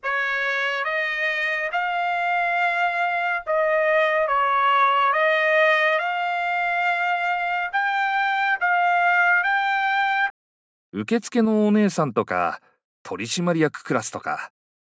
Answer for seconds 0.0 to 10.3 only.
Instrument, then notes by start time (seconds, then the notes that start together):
trumpet
0.03 C#5
0.84 D#5
1.71 F5
3.46 D#5
4.27 C#5
5.12 D#5
5.98 F5
7.72 G5
8.60 F5
9.43 G5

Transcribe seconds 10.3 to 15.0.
受付のお姉さんとか取締役クラスとか